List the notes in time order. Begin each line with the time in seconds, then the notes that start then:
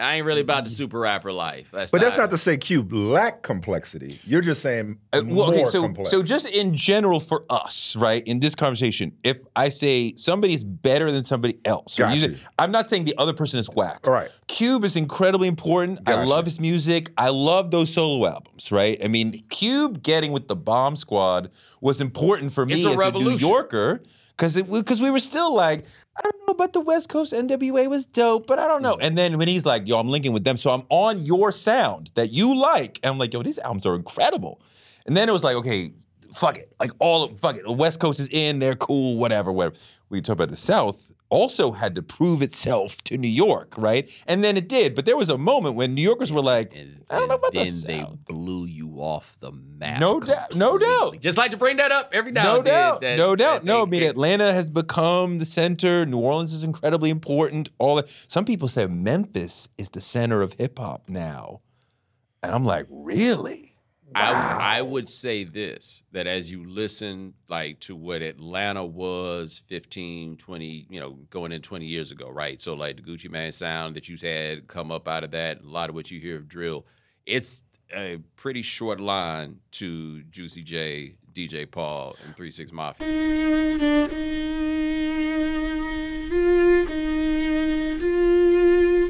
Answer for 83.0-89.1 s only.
83.00 D#4
83.79 D4
84.10 D#4
86.30 F4
86.88 D#4
88.00 F4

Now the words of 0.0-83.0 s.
I ain't really about the super rapper life. That's But that's not to say Cube lack complexity. You're just saying Uh, well, more okay, so complex. so just in general for us, right? In this conversation, if I say somebody's better than somebody else, or Got you you. say- I'm not saying the other person is whack. All right. Cube is incredibly important. I love you. his music. I love those solo albums, right? I mean, Cube getting with the Bomb Squad was important for me It's a as a New. Yorker. Because because we were still like, I don't know, but the West Coast NWA was dope, but I don't know. Mm. And then when he's like, yo, I'm linking with them, so I'm on your sound that you like, and I'm like, yo, these albums are incredible. And then it was like, okay, fuck it, like all of fuck it, the West Coast is in, they're cool, whatever, whatever. We talk about the South also had to prove itself to New York, right? And then it did, but there was a moment when New Yorkers were like, And, I don't know and about the then they South. blew you off the map. No doubt, no doubt. Just like to bring that up every now no and then. doubt, that- no doubt. No, I mean they- Atlanta has become the center. New Orleans is incredibly important. All that. Some people say Memphis is the center of hip hop now, and I'm like, really? I, I would say this that as you listen like to what Atlanta was 15, 20, you know, going in 20 years ago, right? So like the Gucci Mane sound that you had come up out of that, a lot of what you hear of drill, it's a pretty short line to Juicy J, DJ Paul, and Three Six Mafia.